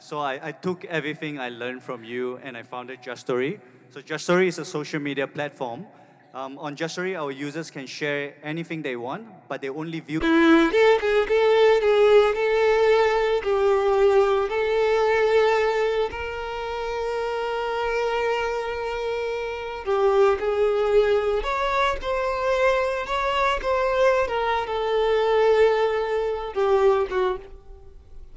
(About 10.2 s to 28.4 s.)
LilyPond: \new Staff \with { instrumentName = "violin" } { \time 4/4 \tempo 4 = 112 e'4 a'8 gis'8 a'4 gis'4 | a'2 g'2 | a'2. ais'4~ | ais'1~ |
ais'2 g'4 gis'4~ | gis'4 cis''4 c''2 | cis''4 c''4~ c''16 ais'8. a'4~ | a'2~ a'8 g'4 fis'8 | }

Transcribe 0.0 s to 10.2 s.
so I, I took everything I learned from you and I founded Just Story. So Just Story is a social media platform. Um, on Just Story, our users can share anything they want, but they only view